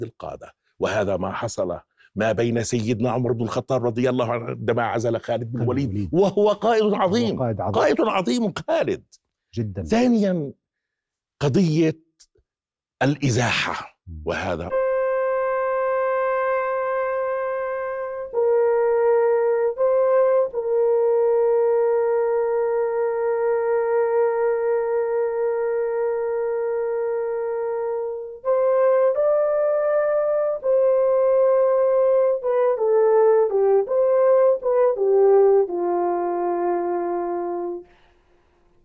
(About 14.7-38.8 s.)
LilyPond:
\new Staff \with { instrumentName = "horn" } { \time 4/4 \tempo 4 = 83 c''1~ | c''4 ais'2 c''4 | ais'1~ | ais'1~ |
ais'2. c''4 | d''2 c''2~ | c''8 b'8 a'4 g'8 c''4 b'8 | g'4 f'2. | }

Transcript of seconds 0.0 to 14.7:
القادة وهذا ما حصل ما بين سيدنا عمر بن الخطاب رضي الله عنه عندما عزل خالد بن الوليد. وهو قائد عظيم. قائد عظيم. قائد عظيم خالد. جدا. ثانيا قضية الإزاحة. وهذا